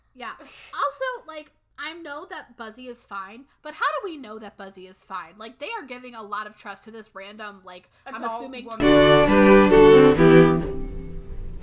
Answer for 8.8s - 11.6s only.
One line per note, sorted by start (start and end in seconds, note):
8.80 9.26 D3
8.80 9.91 D4
8.80 9.27 F#4
8.80 9.27 D5
9.26 9.72 G3
9.26 9.70 G4
9.26 9.69 B4
9.69 10.16 D3
9.69 10.15 F#4
9.69 10.15 A4
9.91 10.14 C4
10.16 10.61 E3
10.16 10.61 B3
10.16 10.62 E4
10.16 10.63 G4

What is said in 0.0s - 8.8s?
Yeah. Also, like, I know that Buzzy is fine, but how do we know that Buzzy is fine? Like, they are giving a lot of trust to this random, like, I'm assuming woman.